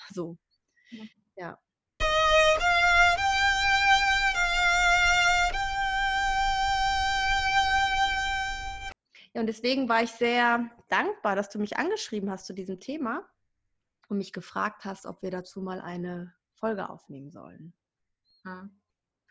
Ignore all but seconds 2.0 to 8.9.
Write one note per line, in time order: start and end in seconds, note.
2.00 2.56 D#5
2.59 3.17 F5
3.17 4.34 G5
4.34 5.52 F5
5.52 8.90 G5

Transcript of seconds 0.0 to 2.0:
So. Ja. ja.